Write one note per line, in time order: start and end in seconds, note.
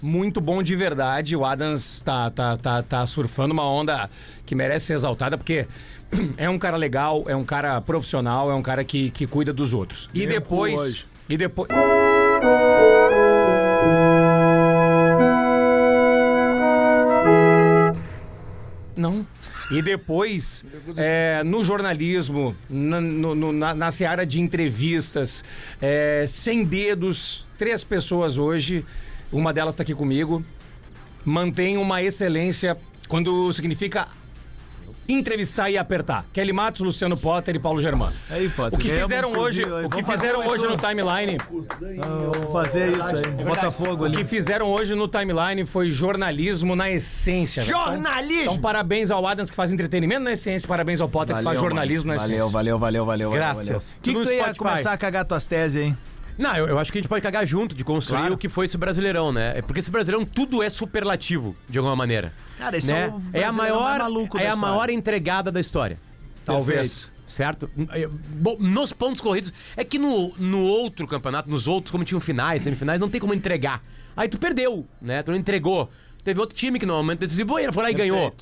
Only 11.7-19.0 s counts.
11.70 12.42 C#4
11.70 12.42 E4
11.70 12.39 G#4
11.70 12.39 E5
12.41 12.76 B3
12.41 13.11 D#4
12.41 17.97 B4
12.41 13.09 F#5
12.77 13.10 A3
13.09 13.44 G#3
13.09 16.57 E4
13.09 15.16 G#5
13.44 13.78 F#3
13.81 15.17 E3
15.17 17.21 B3
15.17 17.08 F#5
16.57 17.24 D#4
17.09 17.95 E5
17.21 17.90 E3
17.21 17.93 G#4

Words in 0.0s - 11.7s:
Muito bom de verdade. O Adams tá, tá, tá, tá surfando uma onda que merece ser exaltada, porque é um cara legal, é um cara profissional, é um cara que, que cuida dos outros. E depois. hoje. E depois.